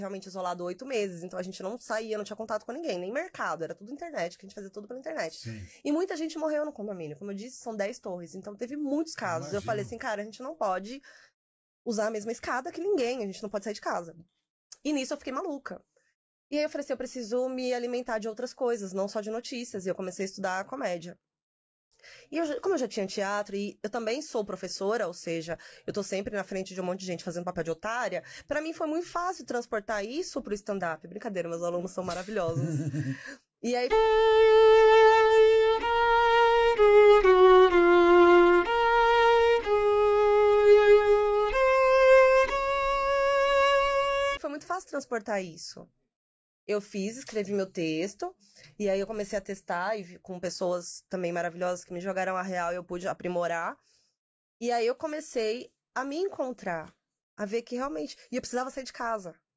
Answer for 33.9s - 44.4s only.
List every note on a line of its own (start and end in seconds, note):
33.90 35.79 A4
35.81 36.76 A#4
36.76 37.24 G#4
37.24 37.71 F#4
37.71 38.64 F4
38.64 39.60 A#4
39.64 41.52 G#4
41.52 42.47 C5
42.49 44.37 C#5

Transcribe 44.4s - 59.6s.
foi muito fácil transportar isso. Eu fiz, escrevi meu texto, e aí eu comecei a testar e com pessoas também maravilhosas que me jogaram a real e eu pude aprimorar. E aí eu comecei a me encontrar, a ver que realmente. E eu precisava sair de casa.